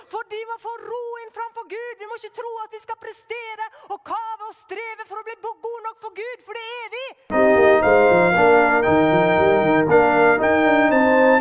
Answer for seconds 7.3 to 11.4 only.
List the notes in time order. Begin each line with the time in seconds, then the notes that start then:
7.30 C4 D#4 G4 D#5
7.55 A#3
7.81 G#3 C5 F5
8.10 F3
8.32 A#3 D4 A#4
8.82 D#3 D#4 G5
9.11 F3
9.38 G3
9.60 D#3
9.87 A#3 D4 F5
10.37 D#4 G5
10.65 D4
10.89 C4 C5 A5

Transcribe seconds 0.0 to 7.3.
For de må få ro inn framfor Gud. Vi må ikke tro at vi skal prestere og kave og streve for å bli god nok for Gud, for det er vi.